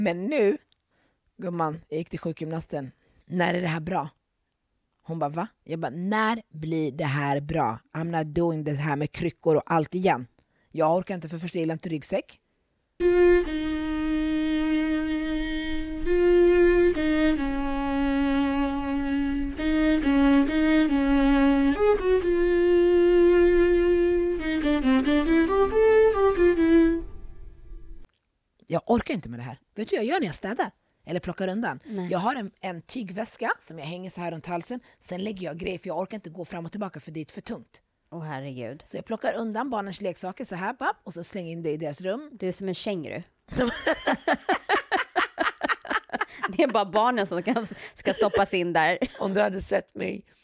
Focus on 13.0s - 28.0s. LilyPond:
\new Staff \with { instrumentName = "viola" } { \time 4/4 \tempo 4 = 137 f'4 dis'2.~ | dis'2. f'4~ | f'4 dis'4 cis'2~ | cis'2. dis'4 |
cis'4 dis'4 cis'2 | gis'8 fis'8 f'2.~ | f'2 dis'8 d'8 c'8 d'8 | e'8 g'8 a'4 g'8 f'8 e'4 | }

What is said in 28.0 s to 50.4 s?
Jag orkar inte med det här. Vet du vad jag gör när jag städar? Eller plockar undan? Jag har en, en tygväska som jag hänger så här runt halsen. Sen lägger jag grejer för jag orkar inte gå fram och tillbaka för det är för tungt. Åh herregud. Så jag plockar undan barnens leksaker så här papp, och så slänger in det i deras rum. Du är som en känguru. det är bara barnen som kan, ska stoppas in där. Om du hade sett mig